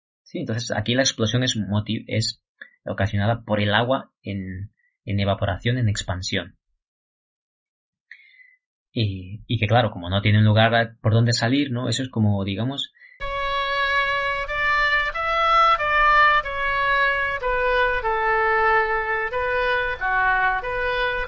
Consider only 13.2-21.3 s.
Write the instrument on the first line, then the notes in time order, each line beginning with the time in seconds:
oboe
13.20 C#5
14.47 D5
15.14 E5
15.78 D5
16.43 C#5
17.41 B4
18.02 A4
19.31 B4
19.99 F#4
20.62 B4